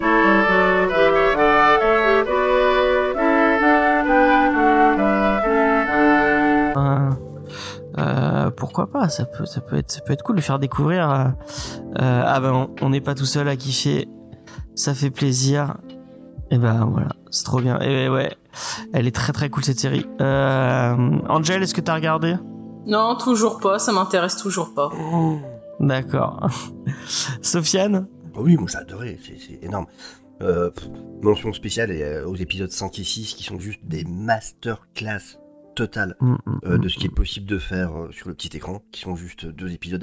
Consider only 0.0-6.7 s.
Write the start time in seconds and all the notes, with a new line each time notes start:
0.00 A3 E4 A4 C#5
0.23 G3
0.42 F#3 F#4 D5
0.88 E3 G4 B4 E5
1.14 C#5
1.31 D3 A4 F#5
1.37 D5
1.79 A3 C#5 E5
2.03 G4
2.24 B3 F#4 B4 D5
3.13 C#4 E4 A4 E5
3.58 D4 F#5
4.04 B3 B4 G5
4.52 A3 F#4 F#5
4.96 G3 B4 E5
5.42 A3 C#4 A4
5.85 D3 D4 F#5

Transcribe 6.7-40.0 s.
hein. Euh, pourquoi pas ça peut, ça peut être, ça peut être cool de faire découvrir. euh, euh, ah ben, on- on n'est pas tout seul à kiffer. Ça fait plaisir. Et ben voilà, c'est trop bien. Et ouais, elle est très très cool cette série. Euh, Angel, est-ce que t'as regardé? Non, toujours pas, ça m'intéresse toujours pas. D'accord. Sofiane? Ah oui, moi j'ai adoré, c'est énorme. Euh, mention spéciale euh, aux épisodes 5 et 6 qui sont juste des masterclass totales Mm, mm, euh, de mm. ce qui est possible de faire sur le petit écran, qui sont juste deux épisodes